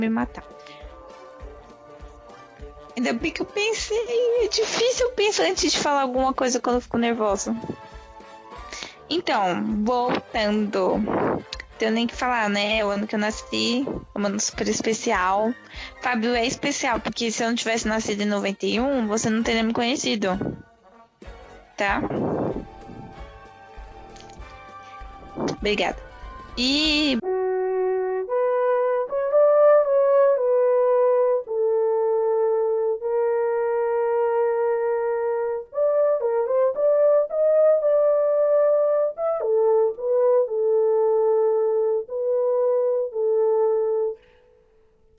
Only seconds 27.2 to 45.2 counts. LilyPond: \new Staff \with { instrumentName = "horn" } { \time 4/4 \tempo 4 = 113 fis'2 b'4. cis''8 | d''4 cis''4 b'2 | a'2. ais'4~ | ais'1 |
d''4 ais'8 c''8 d''4 dis''4 | d''2~ d''8 e''8 a'4 | b'4 a'2. | b'2 a'2 | }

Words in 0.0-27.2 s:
me matar. Ainda bem que eu pensei. É difícil pensar antes de falar alguma coisa quando eu fico nervosa. Então, voltando. Tenho nem que falar, né? O ano que eu nasci, um ano super especial. Fábio é especial, porque se eu não tivesse nascido em 91, você não teria me conhecido. Tá? Obrigada. E